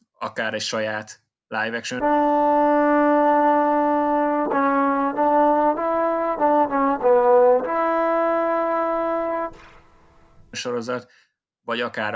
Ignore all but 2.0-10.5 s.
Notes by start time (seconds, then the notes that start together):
2.00 D4
4.52 C#4
5.14 D4
5.75 E4
6.38 D4
6.68 C#4
7.01 B3
7.64 E4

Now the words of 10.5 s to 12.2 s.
sorozat, vagy akár